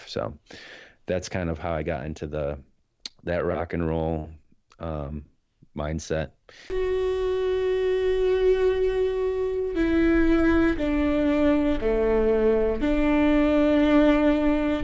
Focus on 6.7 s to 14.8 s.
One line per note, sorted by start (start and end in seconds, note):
6.70 9.75 F#4
9.75 10.76 E4
10.77 11.78 D4
11.80 12.81 A3
12.81 14.83 D4